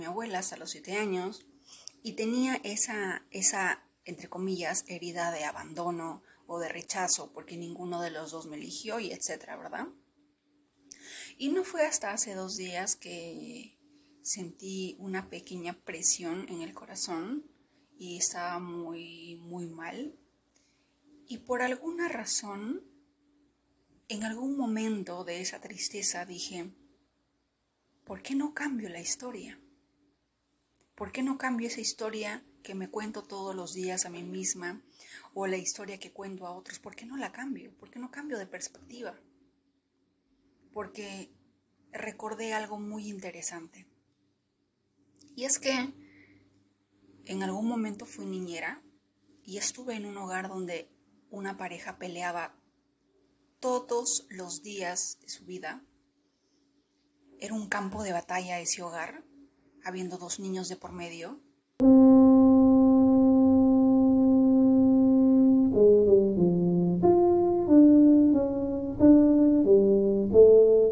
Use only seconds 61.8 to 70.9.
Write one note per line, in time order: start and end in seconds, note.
61.80 65.71 C4
65.74 66.06 G#3
66.06 66.36 G3
66.36 67.01 F3
67.02 67.67 F4
67.67 68.32 D4
68.32 68.97 C#4
68.99 69.64 D4
69.64 70.29 G3
70.32 70.91 A3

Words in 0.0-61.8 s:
mi abuela hasta los siete años y tenía esa, esa, entre comillas, herida de abandono o de rechazo porque ninguno de los dos me eligió y etcétera, ¿verdad? Y no fue hasta hace dos días que sentí una pequeña presión en el corazón y estaba muy, muy mal. Y por alguna razón en algún momento de esa tristeza dije, ¿por qué no cambio la historia? ¿Por qué no cambio esa historia que me cuento todos los días a mí misma o la historia que cuento a otros? ¿Por qué no la cambio? ¿Por qué no cambio de perspectiva? Porque recordé algo muy interesante. Y es que en algún momento fui niñera y estuve en un hogar donde una pareja peleaba todos los días de su vida. Era un campo de batalla ese hogar, habiendo dos niños de por medio,